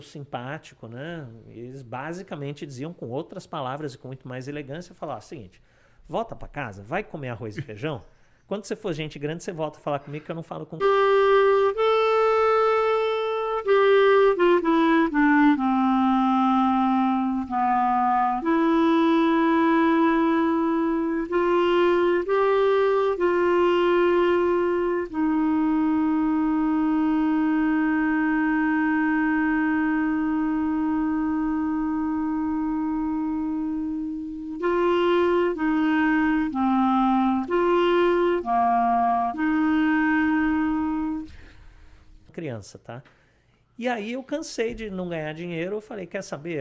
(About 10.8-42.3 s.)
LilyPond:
\new Staff \with { instrumentName = "clarinet" } { \time 4/4 \tempo 4 = 63 g'4 a'2 g'8. f'16 | e'8 d'8 c'2 b4 | e'2. f'4 | g'4 f'2 dis'4~ |
dis'1~ | dis'1~ | dis'4 f'4 dis'4 c'4 | f'4 ais4 dis'2 | }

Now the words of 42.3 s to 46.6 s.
criança, tá? E aí eu cansei de não ganhar dinheiro, eu falei, quer saber?